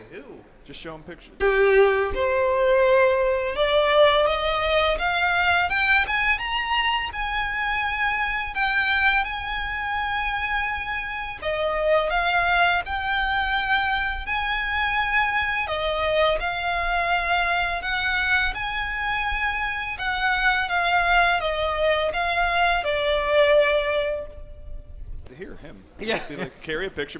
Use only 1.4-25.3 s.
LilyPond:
\new Staff \with { instrumentName = "violin" } { \time 4/4 \tempo 4 = 84 g'4 c''2 d''4 | dis''4 f''4 g''8 gis''8 ais''4 | gis''2 g''4 gis''4~ | gis''2 dis''4 f''4 |
g''2 gis''2 | dis''4 f''2 fis''4 | gis''2 fis''4 f''4 | dis''4 f''4 d''2 | }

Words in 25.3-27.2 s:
Here, him. Yeah. Be like, carry a picture.